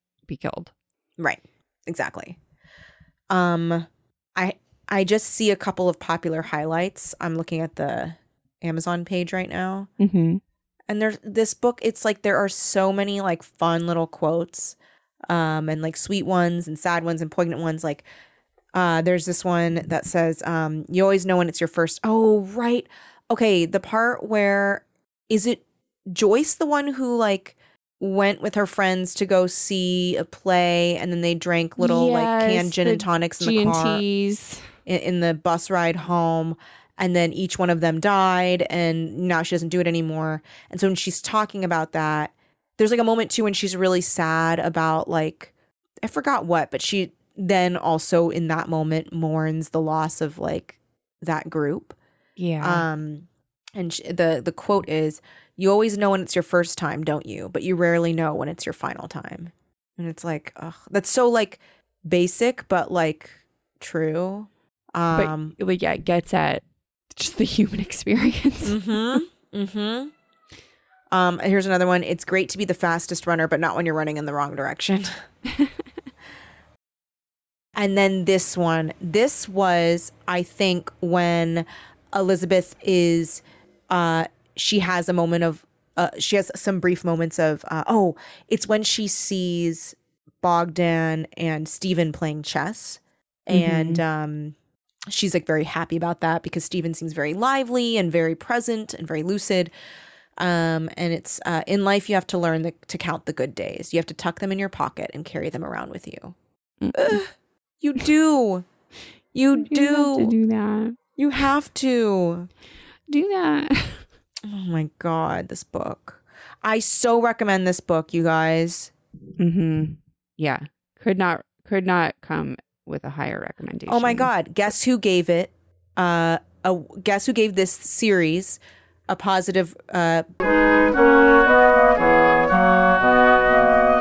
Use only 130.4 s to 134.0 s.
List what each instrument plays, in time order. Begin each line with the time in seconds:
130.40 bassoon G#3, clarinet D#4, oboe G#4, flute B4
130.92 bassoon A#3, clarinet C#4, oboe F#4, flute C#5
131.45 bassoon B3, clarinet B3, flute D#5
131.73 clarinet A#3
131.95 bassoon E3, clarinet B3, oboe G#4, flute C#5
132.48 bassoon F#3, clarinet A#3, oboe F#4
132.99 bassoon B2, clarinet B3, flute D#5
133.50 clarinet A#3